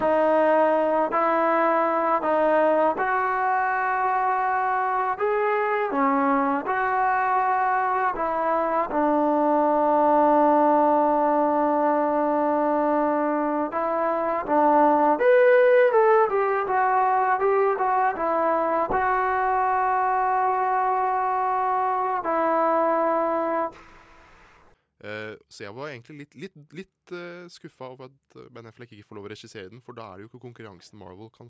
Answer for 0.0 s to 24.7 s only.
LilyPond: \new Staff \with { instrumentName = "trombone" } { \time 4/4 \tempo 4 = 81 dis'4. e'4. dis'4 | fis'2. gis'4 | cis'4 fis'2 e'4 | d'1~ |
d'2~ d'8 e'4 d'8~ | d'8 b'4 a'8 g'8 fis'4 g'8 | fis'8 e'4 fis'2~ fis'8~ | fis'2 e'2 | }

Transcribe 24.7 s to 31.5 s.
Uh, så jeg var egentlig litt, litt, litt uh, skuffa over at eh, Ben Affleck ikke får lov å regissere den, for da er det jo ikke konkurransen Marvel kan